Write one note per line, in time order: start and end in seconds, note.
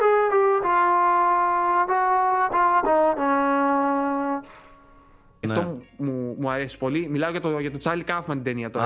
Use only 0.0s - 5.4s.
0.00 0.30 G#4
0.30 0.62 G4
0.62 1.88 F4
1.88 2.51 F#4
2.52 2.84 F4
2.85 3.16 D#4
3.16 4.43 C#4